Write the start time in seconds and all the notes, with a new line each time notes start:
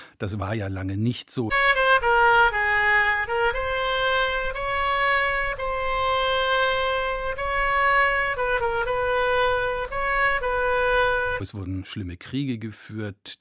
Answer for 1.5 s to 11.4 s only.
1.50 C#5
1.74 C5
2.01 A#4
2.51 G#4
3.27 A#4
3.53 C5
4.54 C#5
5.57 C5
7.36 C#5
8.36 B4
8.60 A#4
8.85 B4
9.91 C#5
10.41 B4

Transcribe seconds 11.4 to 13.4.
Es wurden schlimme Kriege geführt.